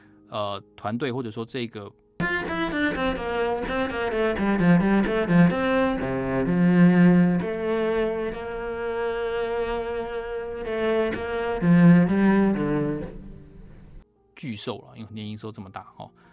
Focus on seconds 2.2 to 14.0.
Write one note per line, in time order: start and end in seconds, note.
2.20 2.43 F4
2.48 2.71 E4
2.71 2.94 D4
2.95 3.15 C4
3.15 3.62 A#3
3.68 3.90 C4
3.90 4.11 A#3
4.11 4.35 A3
4.38 4.59 G3
4.59 4.80 F3
4.80 5.03 G3
5.06 5.27 A3
5.27 5.50 F3
5.50 5.97 C4
6.01 6.46 C3
6.46 7.39 F3
7.41 8.32 A3
8.32 10.65 A#3
10.65 11.12 A3
11.14 11.61 A#3
11.61 12.07 F3
12.07 12.54 G3
12.54 13.01 D3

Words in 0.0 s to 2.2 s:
呃团队或者说这个